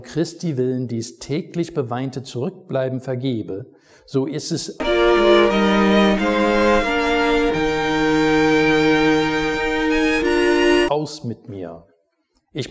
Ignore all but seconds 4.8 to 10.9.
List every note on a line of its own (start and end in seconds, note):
4.80 5.16 A#3
4.80 6.15 A#4
4.80 5.50 D5
4.86 5.50 F4
5.17 5.50 G#3
5.50 6.17 G3
5.50 6.85 D#4
5.50 6.17 D#5
6.18 6.81 G#3
6.18 6.84 C5
6.18 7.53 F5
6.81 7.49 A#3
6.81 7.53 D4
6.81 10.88 A#4
7.53 9.54 D#3
7.53 10.21 D#4
7.53 9.89 G5
9.54 10.21 D#4
9.90 10.23 G#5
10.21 10.89 D4
10.21 10.89 F4
10.21 10.89 A#5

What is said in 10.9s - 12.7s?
aus mit mir. Ich